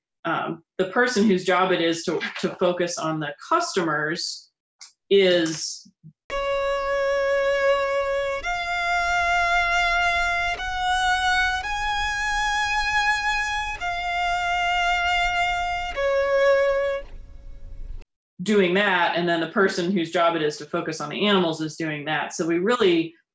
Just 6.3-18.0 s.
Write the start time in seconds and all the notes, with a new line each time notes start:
6.30 C#5
8.42 F5
10.58 F#5
11.63 G#5
13.80 F5
15.95 C#5